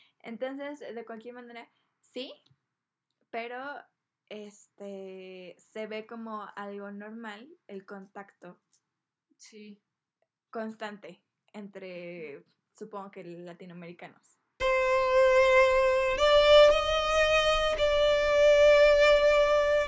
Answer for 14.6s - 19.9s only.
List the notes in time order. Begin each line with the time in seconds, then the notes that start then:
14.60 C5
16.17 D5
16.70 D#5
17.78 D5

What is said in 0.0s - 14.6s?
Entonces, de cualquier manera, sí, pero este se ve como algo normal el contacto Sí, constante entre, supongo que latinoamericanos.